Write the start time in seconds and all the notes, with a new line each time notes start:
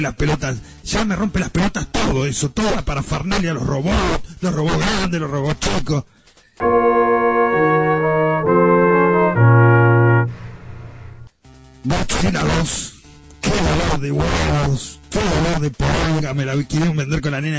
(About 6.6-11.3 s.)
6.60 A#3 F4 A#4 C#5
7.52 D#3 F#4
8.01 D#4
8.39 F3 C4 A4
8.46 C5
8.91 C#4
9.11 D#4
9.35 A#2 C#4 F4 A#4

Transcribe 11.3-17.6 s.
Godzilla 2, qué dolor de huevos, qué dolor de poronga, me la quisieron vender con la nena